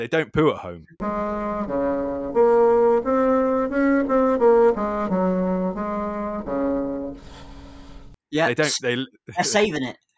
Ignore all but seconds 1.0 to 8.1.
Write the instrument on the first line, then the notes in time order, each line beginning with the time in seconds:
bassoon
1.00 G#3
1.66 C#3
2.33 A#3
3.04 C4
3.69 C#4
4.08 C4
4.38 A#3
4.75 G#3
5.09 F#3
5.74 G#3
6.45 C#3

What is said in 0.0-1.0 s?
They don't poo at home.